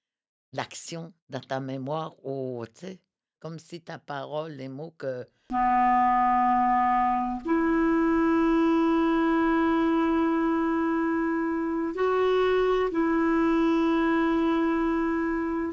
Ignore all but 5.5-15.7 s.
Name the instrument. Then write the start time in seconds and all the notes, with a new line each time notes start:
clarinet
5.50 B3
7.45 E4
11.95 F#4
12.91 E4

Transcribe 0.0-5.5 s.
l'action dans ta mémoire, ou, tu sais, comme si ta parole, les mots que,